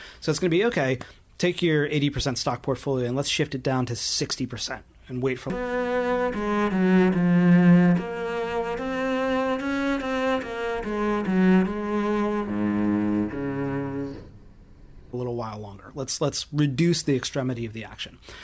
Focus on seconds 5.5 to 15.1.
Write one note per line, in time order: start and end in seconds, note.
5.50 6.32 B3
6.34 6.71 G#3
6.71 7.12 F#3
7.14 7.96 F3
7.97 8.78 A#3
8.78 9.59 C4
9.59 10.00 C#4
10.00 10.41 C4
10.42 10.83 A#3
10.83 11.25 G#3
11.26 11.65 F#3
11.65 12.47 G#3
12.47 13.29 G#2
13.31 14.13 C#3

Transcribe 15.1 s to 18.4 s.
a little while longer. Let's let's reduce the extremity of the action.